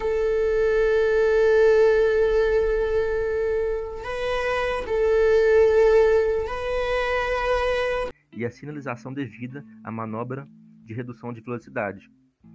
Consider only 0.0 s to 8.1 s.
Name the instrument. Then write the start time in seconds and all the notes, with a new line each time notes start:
viola
0.00 A4
4.04 B4
4.86 A4
6.46 B4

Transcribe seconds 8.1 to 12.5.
e a sinalização devida à manobra de redução de velocidade.